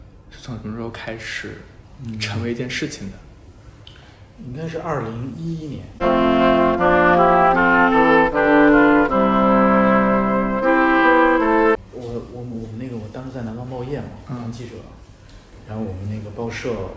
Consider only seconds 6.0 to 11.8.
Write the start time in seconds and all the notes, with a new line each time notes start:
6.00 F2 A3 C4 F4
6.77 F3 A#3 D4
7.15 E4 G4
7.52 C4 F4 A4
7.91 E3 A4
8.30 D3 D4 G4 B4
8.71 F4
9.06 C3 G3 E4 C5
10.59 C4 E4 G4
11.02 B3
11.38 A3 A4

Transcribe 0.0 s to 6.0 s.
是从什么时候开始成为一件事情的？应该是二零一一年，